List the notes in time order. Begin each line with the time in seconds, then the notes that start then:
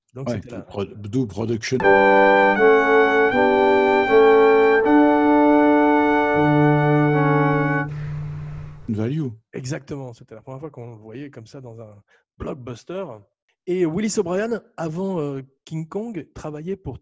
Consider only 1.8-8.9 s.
1.80 G3 D4 B4 G5
2.55 A3 C#4 A4 F#5
3.30 B3 D4 G4 G5
4.06 A3 C#4 A4
4.84 D4 F#5
6.34 D3
7.12 C#4